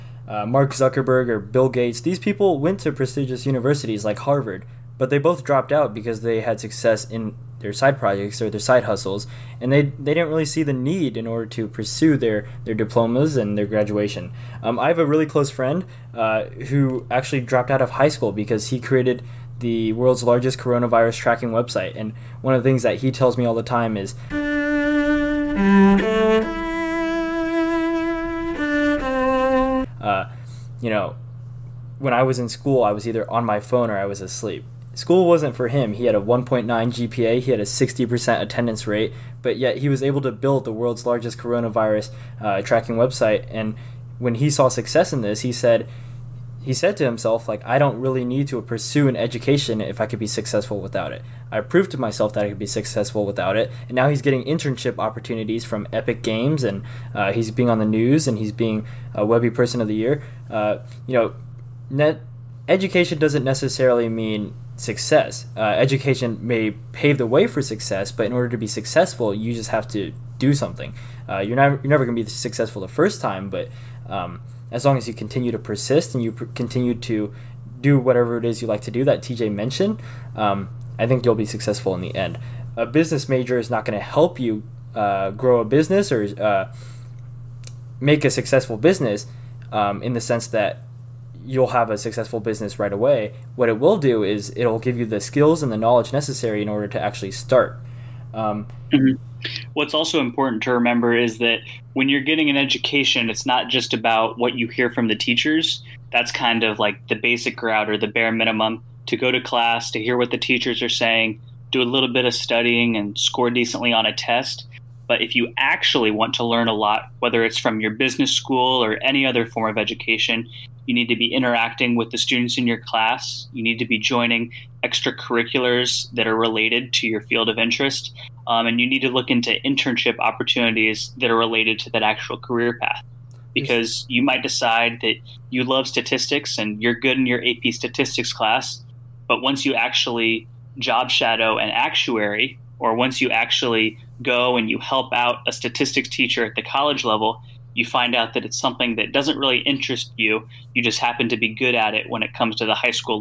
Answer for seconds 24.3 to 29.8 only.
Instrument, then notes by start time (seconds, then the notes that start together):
cello
24.31 D4
25.55 G3
26.01 A3
26.42 E4
28.57 D4
29.00 C4